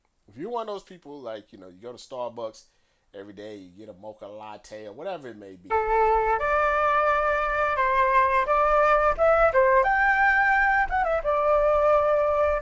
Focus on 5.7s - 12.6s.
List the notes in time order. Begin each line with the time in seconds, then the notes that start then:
5.70 A4
6.39 D5
7.76 C5
8.46 D5
9.17 E5
9.53 C5
9.83 G5
10.89 F#5
11.04 E5
11.23 D5